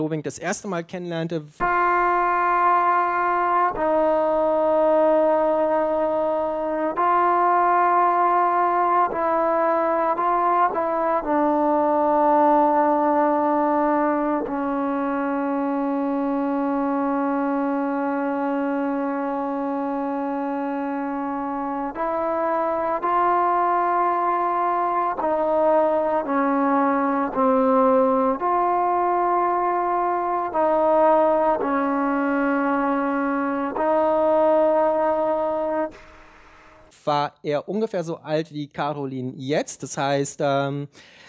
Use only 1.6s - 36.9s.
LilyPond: \new Staff \with { instrumentName = "trombone" } { \time 4/4 \tempo 4 = 56 f'2 dis'2~ | dis'4 f'2 e'4 | f'8 e'8 d'2. | cis'1~ |
cis'2. e'4 | f'2 dis'4 cis'4 | c'4 f'2 dis'4 | cis'2 dis'2 | }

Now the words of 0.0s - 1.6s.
Lobing das erste Mal kennenlernte,